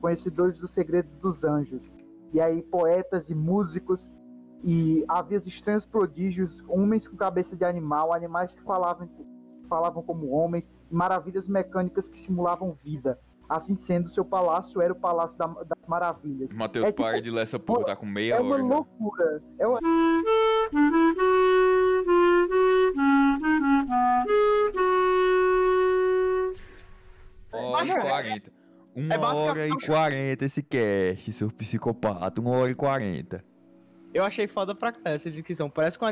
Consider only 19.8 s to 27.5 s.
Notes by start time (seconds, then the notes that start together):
19.80 E4
20.23 A4
20.72 D4
20.90 E4
21.15 F#4
22.04 F4
22.47 F#4
22.92 C#4
23.40 D#4
23.59 C#4
23.87 B3
24.25 G#4
24.74 F#4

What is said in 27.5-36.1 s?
hora e Mas, é- quarenta. Uma é hora e quarenta esse cast, seu psicopata. Uma hora e quarenta. Eu achei foda pra caralho essa descrição. Parece com a